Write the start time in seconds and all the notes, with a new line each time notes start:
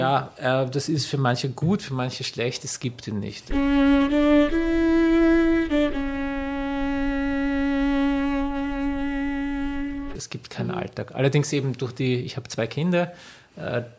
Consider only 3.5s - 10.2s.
3.52 C#4
4.09 D4
4.51 E4
5.70 D4
5.92 C#4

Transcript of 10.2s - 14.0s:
Es gibt keinen Alltag. Allerdings eben durch die, ich habe zwei Kinder, äh,